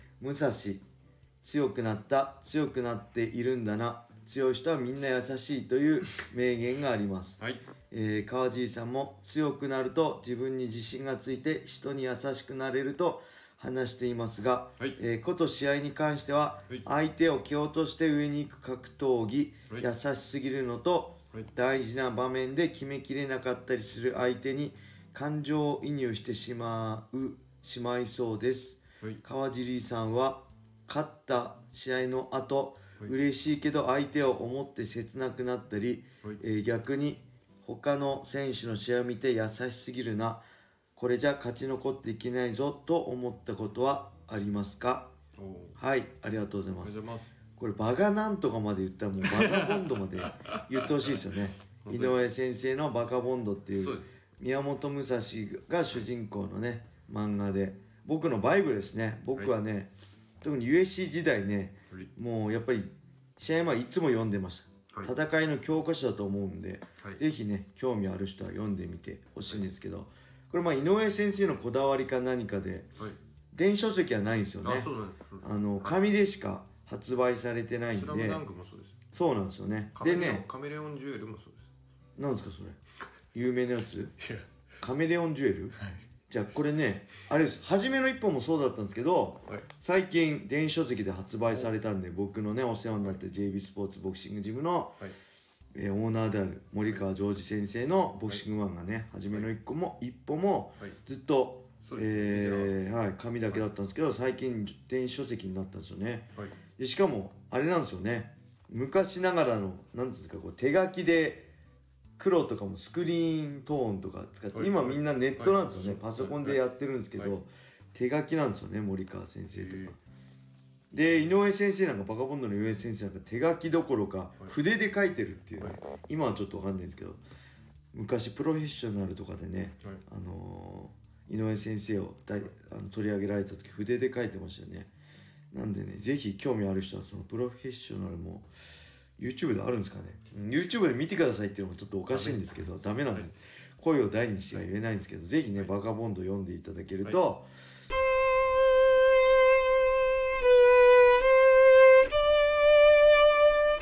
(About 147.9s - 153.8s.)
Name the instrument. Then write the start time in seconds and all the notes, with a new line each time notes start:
violin
147.90 C5
150.42 B4
151.21 C5
152.11 D5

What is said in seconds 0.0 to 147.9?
武蔵強くなった強くなっているんだな。強い人はみんな優しいという名言があります、はい。えー川尻さんも強くなると自分に自信がついて人に優しくなれると話していますが、はい。えーこと試合に関してははい。相手を蹴落として上に行く格闘技、はい。優しすぎるのと、はい。大事な場面で決めきれなかったりする相手に感情移入してしまうしまいそうですはい。川尻さんは勝った試合の後、はい嬉しいけど相手を思って切なくなったり、はいえー逆に他の選手の試合を見て優しすぎるなこれじゃ勝ち残っていけないぞと思ったことはありますか？はいありがとうございます。これバガなんとかまで言ったらもうバガボンドまで言ってほしいですよね井上先生の「バカボンド」っていう。宮本武蔵が主人公のね漫画で。僕のバイブルですね。僕はね、特に USC 時代ねはい。もうやっぱり試合前いつも読んでました、はい。戦いの教科書だと思うんで、はい。ぜひね興味ある人は読んでみてほしいんですけど、これまあ井上先生のこだわりか何かではい。電子書籍はないんですよね。あ、の紙でしか発売されてないんで。スラムダンクもそうです。そうなんですよね。でねカメレオンジュエルもそうです。なんですかそれ有名なやつ？カメレオンジュエル、じゃあこれねあれです初めの一本もそうだったんですけどはい。最近電子書籍で発売されたんで僕のねお世話になって JB スポーツボクシングジムの、はい。えーオーナーである森川ジョージ先生のボクシングワンがね、初めの一個も一歩もはい。ずっと、そうですえーはい、紙だけだったんですけど最近電子書籍になったんですよねはい。でしかもあれなんですよね昔ながらのなんつうんですかこう手書きで黒とかもスクリーントーンとか使って、はい。今みんなネットなんですよね、はい。パソコンでやってるんですけど、はい。手書きなんですよね森川先生とへかで井上先生なんかバカボンドの井上先生なんか手書きどころかい。筆で書いてるっていうね、はい。今はちょっとわかんないんですけど昔プロフェッショナルとかでね、はい。あのー井上先生をだい。あの取り上げられた時筆で書いてましたよね。なんでねぜひ興味ある人はそのプロフェッショナルも YouTube であるんですかね、うん YouTube で見てくださいっていうのもちょっとおかしいんですけどダメ。なんではい。声を大にしては言えないんですけど、ぜひね、バカボンド読んでいただけると、